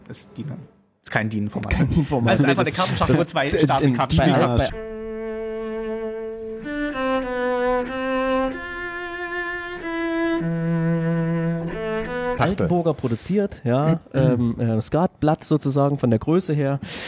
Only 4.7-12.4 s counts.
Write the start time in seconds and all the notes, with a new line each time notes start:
4.71 A3
6.63 D4
6.93 C4
7.22 B3
7.87 C4
8.52 F4
9.81 E4
10.40 E3
11.73 A3
12.05 B3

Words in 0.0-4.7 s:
Das ist DIN A. Ist kein DIN-Format. Format. Also einfach eine Kartenschachtel, wo das- zwei Das ist in, bei, Stapelkarten A Al- bei.